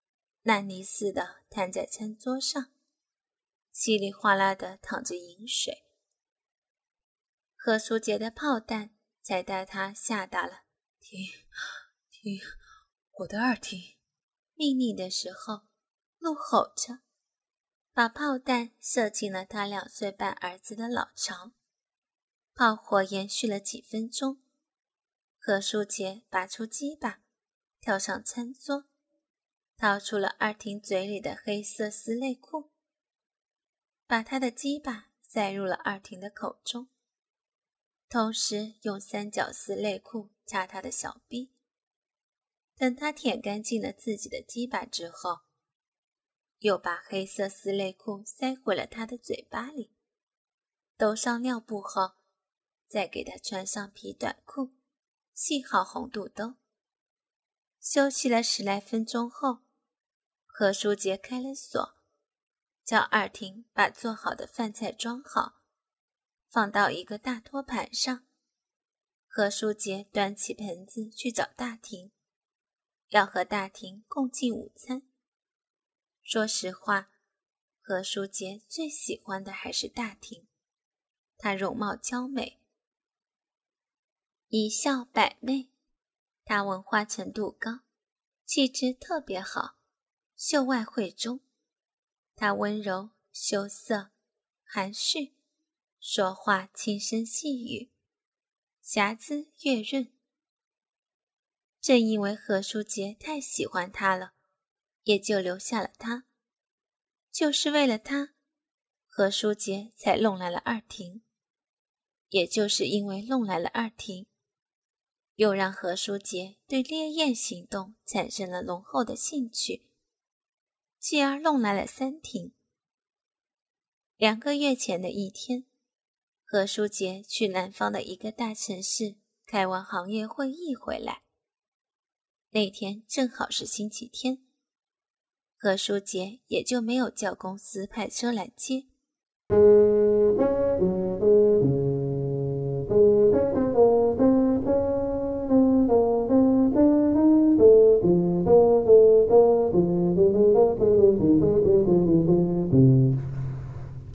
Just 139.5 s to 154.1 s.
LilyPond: \new Staff \with { instrumentName = "tuba" } { \time 4/4 \tempo 4 = 141 gis2 cis'4 fis4 | gis4 cis2. | gis4 cis'8 c'8 ais4 c'4 | cis'2 c'4 ais4 |
c'4 d'4 dis'4 a4 | f4 ais4 a4 ais4 | f4 g8 gis8 ais8 gis8 g8 dis8 | gis8 g8 f8 e8 f4 c4 | }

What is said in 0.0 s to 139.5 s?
烂泥似的瘫在餐桌上，稀里哗啦的淌着饮水。何书杰的炮弹才带他吓大了，停停，我的二停！命令的时候，怒吼着，把炮弹射进了他两岁半儿子的老巢。炮火延续了几分钟。何书杰拔出鸡巴，跳上餐桌，掏出了二婷嘴里的黑色丝内裤，把他的鸡巴塞入了二婷的口中，同时用三角丝内裤插他的小臂。等他舔干净了自己的鸡巴之后，又把黑色丝内裤塞回了他的嘴巴里，兜上尿布后，再给他穿上皮短裤。系好红肚兜。休息了十来分钟后，何书杰开了锁，叫二婷把做好的饭菜装好，放到一个大托盘上。何书杰端起盆子去找大婷，要和大婷共进午餐。说实话，何书杰最喜欢的还是大婷，她容貌娇美，一笑百媚，她文化程度高，气质特别好，秀外慧中。她温柔羞涩，含蓄，说话轻声细语。瑕疵月润，正因为何书杰太喜欢他了，也就留下了他。就是为了他，何书杰才弄来了二婷。也就是因为弄来了二婷，又让何书杰对烈焰行动产生了浓厚的兴趣，继而弄来了三婷。两个月前的一天。何书杰去南方的一个大城市开完行业会议回来，那天正好是星期天，何书杰也就没有叫公司派车来接，